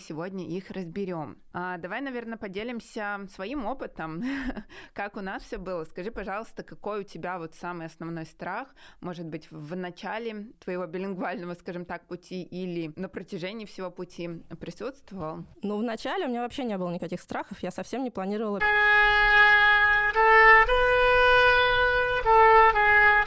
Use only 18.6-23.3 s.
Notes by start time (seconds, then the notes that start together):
18.60 G#4
20.14 A4
20.67 B4
22.24 A4
22.73 G#4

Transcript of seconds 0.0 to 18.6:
сегодня их разберем. А, давай, наверное, поделимся своим опытом, как у нас все было. Скажи, пожалуйста, какой у тебя вот самый основной страх, может быть, в начале твоего билингвального, скажем так, пути или на протяжении всего пути присутствовал? Ну, в начале у меня вообще не было никаких страхов, я совсем не планировала